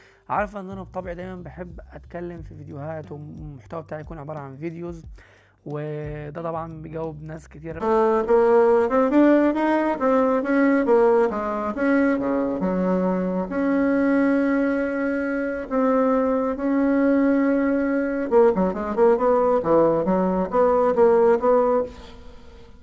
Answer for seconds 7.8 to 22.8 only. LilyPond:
\new Staff \with { instrumentName = "bassoon" } { \time 4/4 \tempo 4 = 137 a4 ais4. c'8 d'4 | dis'4 c'4 cis'4 ais4 | gis4 cis'4 cis4 fis4~ | fis4 cis'2.~ |
cis'2 c'2 | cis'1 | ais8 fis8 gis8 ais8 b4 e4 | fis4 b4 ais4 b4 | }